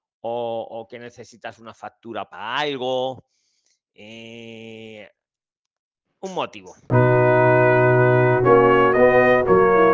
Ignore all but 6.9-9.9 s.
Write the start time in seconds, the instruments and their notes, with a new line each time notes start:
6.90 tuba B2, trombone D#4, horn F#4, trumpet B4
8.42 tuba A#3, trombone C#4, trumpet C#5
8.93 tuba B3, trombone B3, trumpet D#5
9.45 tuba F#3, trombone A#3, trumpet C#5
9.73 horn E4